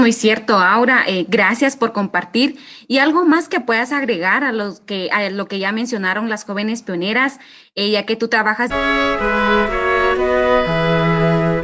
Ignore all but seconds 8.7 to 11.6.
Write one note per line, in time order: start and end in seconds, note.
8.70 9.17 C#4
8.70 9.67 G#4
8.70 9.18 C#5
8.70 10.16 E5
9.19 9.67 G#3
9.19 9.68 B4
9.67 10.16 A#3
9.67 10.65 F#4
9.67 10.17 C#5
10.16 10.64 B3
10.16 11.63 B4
10.16 10.64 D#5
10.64 11.63 E3
10.64 11.63 G#4
10.64 11.62 E5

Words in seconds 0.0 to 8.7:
muy cierto, Aura. Eh, gracias por compartir. Y algo más que puedas agregar a, los que, a lo que ya mencionaron las jóvenes pioneras, eh, ya que tú trabajas